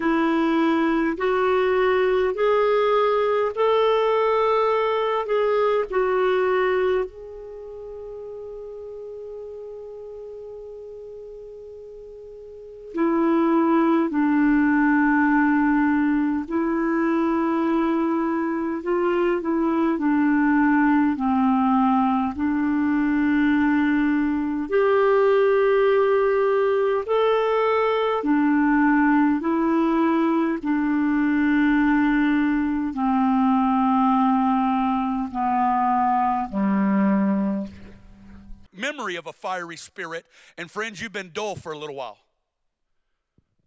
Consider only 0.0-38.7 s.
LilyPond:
\new Staff \with { instrumentName = "clarinet" } { \time 4/4 \tempo 4 = 51 e'4 fis'4 gis'4 a'4~ | a'8 gis'8 fis'4 gis'2~ | gis'2. e'4 | d'2 e'2 |
f'8 e'8 d'4 c'4 d'4~ | d'4 g'2 a'4 | d'4 e'4 d'2 | c'2 b4 g4 | }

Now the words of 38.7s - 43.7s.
memory of a fiery spirit. And friends, you've been dull for a little while.